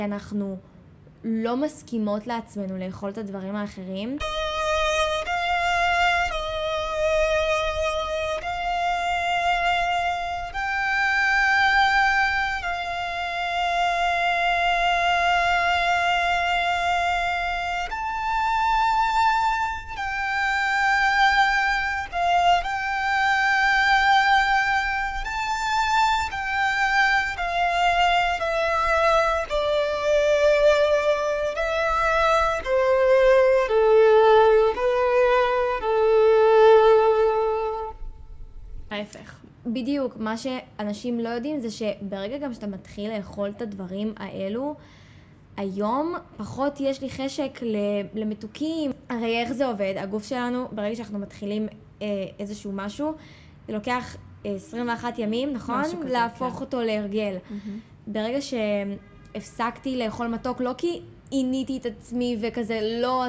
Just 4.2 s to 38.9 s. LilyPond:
\new Staff \with { instrumentName = "violin" } { \time 4/4 \tempo 4 = 57 dis''4 f''4 dis''2 | f''2 g''2 | f''1~ | f''4 a''2 g''4~ |
g''4 f''8 g''2~ g''8 | a''4 g''4 f''4 e''4 | d''2 e''4 c''4 | a'4 b'4 a'2 | }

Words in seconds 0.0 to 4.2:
אנחנו לא מסכימות לעצמנו לאכול את הדברים האחרים.